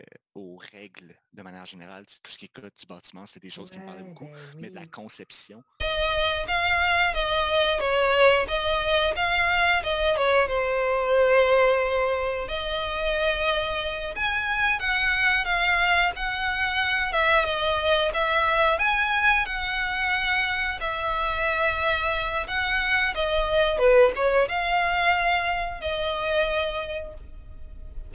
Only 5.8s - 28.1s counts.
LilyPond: \new Staff \with { instrumentName = "violin" } { \time 4/4 \tempo 4 = 90 dis''4 f''4 dis''4 cis''4 | dis''4 f''4 dis''8 cis''8 c''4~ | c''2 dis''2~ | dis''8 gis''4 fis''4 f''4 fis''8~ |
fis''4 e''8 dis''4 e''4 gis''8~ | gis''8 fis''2 e''4.~ | e''4 fis''4 dis''4 b'8 cis''8 | f''2 dis''2 | }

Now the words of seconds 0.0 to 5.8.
aux règles de manière générale. Tout ce qui est code du bâtiment, c'était des choses qui me parlaient beaucoup. Ben Mais de la conception,